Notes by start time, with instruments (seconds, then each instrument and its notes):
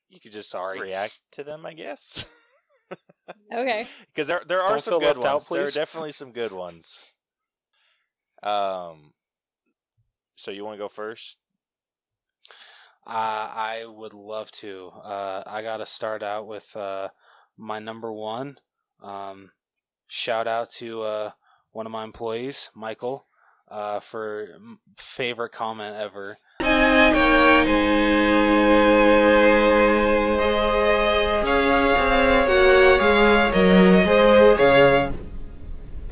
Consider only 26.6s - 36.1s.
26.60 cello C4, viola D#4, violin D#5 G#5
27.13 cello A#3, violin C#5 G5
27.65 cello G#3, violin C5 G#5
30.38 viola G#4, violin D#5
31.42 cello C#4, violin C#5 F5
31.98 cello C4
32.46 cello A#3, viola F#4, violin F#5
32.98 cello G#3, viola G#4, violin F5
33.52 cello F#3, viola A#4, violin D#5
34.04 cello G#3, viola G#4, violin C5
34.57 cello C#3, violin C#5 F5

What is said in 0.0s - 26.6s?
You could just Sorry. react to them, I guess, okay. because there there are Don't some good left out, ones. there are definitely some good ones. Um. So you want to go first? Uh, I would love to. Uh, I got to start out with uh, my number one. Um, shout out to uh, one of my employees, Michael, uh, for favorite comment ever.